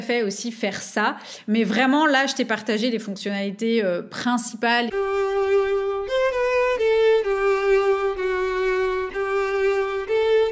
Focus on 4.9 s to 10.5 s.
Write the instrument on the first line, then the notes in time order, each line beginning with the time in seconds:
violin
4.91 G4
6.08 C5
6.31 B4
6.77 A4
7.24 G4
8.16 F#4
9.13 G4
10.07 A4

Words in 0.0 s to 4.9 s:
fait aussi faire ça. Mais vraiment là, je t'ai partagé les fonctionnalités principales